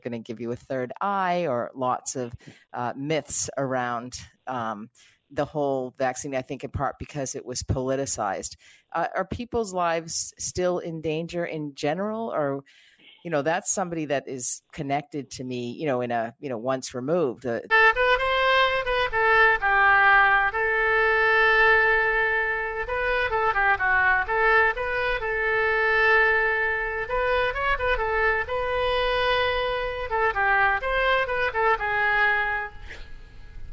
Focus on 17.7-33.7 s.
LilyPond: \new Staff \with { instrumentName = "oboe" } { \time 4/4 \tempo 4 = 128 a'8 b'8 c''4. b'8 a'4 | g'2 a'2~ | a'2. b'4 | a'8 g'8 fis'4 a'4 b'4 |
a'1 | b'4 cis''8 b'8 a'4 b'4~ | b'2~ b'8 a'8 g'4 | c''4 b'8 a'8 gis'2 | }